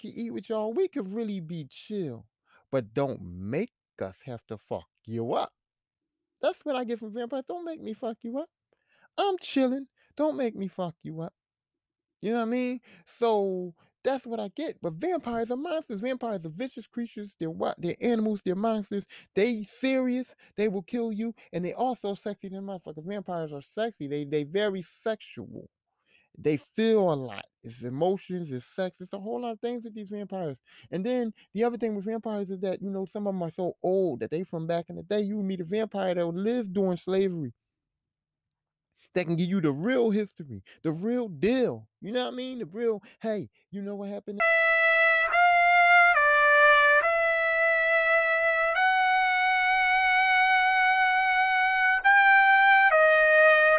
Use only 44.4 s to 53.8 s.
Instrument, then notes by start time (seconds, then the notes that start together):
trumpet
44.40 E5
45.32 F5
46.14 D5
47.02 E5
48.74 F#5
52.04 G5
52.91 D#5